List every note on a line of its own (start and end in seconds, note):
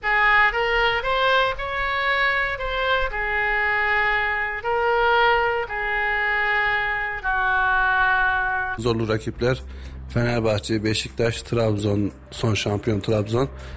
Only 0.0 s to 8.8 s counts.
0.02 0.52 G#4
0.52 1.02 A#4
1.02 1.54 C5
1.58 2.58 C#5
2.58 3.10 C5
3.11 4.63 G#4
4.63 5.66 A#4
5.68 7.22 G#4
7.22 8.77 F#4